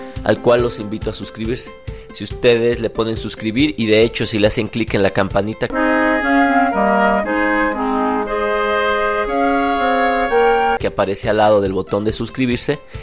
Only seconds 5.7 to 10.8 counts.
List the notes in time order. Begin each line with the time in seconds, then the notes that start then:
5.70 C4 D#4 G#4 D#5
6.20 C#4 F5
6.45 C4
6.70 G3 A#3 A#4 D#5
7.23 G#3 D#4 G#4 C5
7.73 C4 D#4 G#4
8.25 G#4 C5 D#5
9.26 C#4 C#5 F5
9.78 C4
10.29 A#3 A#4 G5